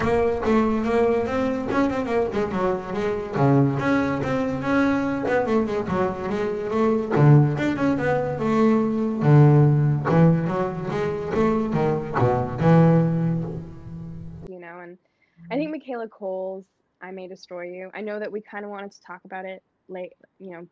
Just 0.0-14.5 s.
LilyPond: \new Staff \with { instrumentName = "double bass" } { \time 4/4 \tempo 4 = 143 ais4 a4 ais4 c'4 | cis'8 c'8 ais8 gis8 fis4 gis4 | cis4 cis'4 c'4 cis'4~ | cis'8 b8 a8 gis8 fis4 gis4 |
a4 d4 d'8 cis'8 b4 | a2 d2 | e4 fis4 gis4 a4 | dis4 b,4 e2 | }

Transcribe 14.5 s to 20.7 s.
you know. And I think Michaela Coel's I May Destroy You. I know that we kind of wanted to talk about it late, you know,